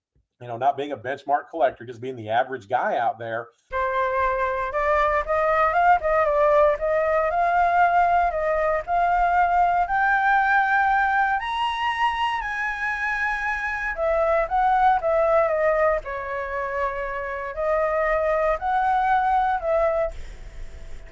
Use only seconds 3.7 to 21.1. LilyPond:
\new Staff \with { instrumentName = "flute" } { \time 4/4 \tempo 4 = 117 c''2 d''4 dis''4 | f''8 dis''8 d''4 dis''4 f''4~ | f''4 dis''4 f''2 | g''2. ais''4~ |
ais''4 gis''2. | e''4 fis''4 e''4 dis''4 | cis''2. dis''4~ | dis''4 fis''2 e''4 | }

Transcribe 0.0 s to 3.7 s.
you know, not being a benchmark collector, just being the average guy out there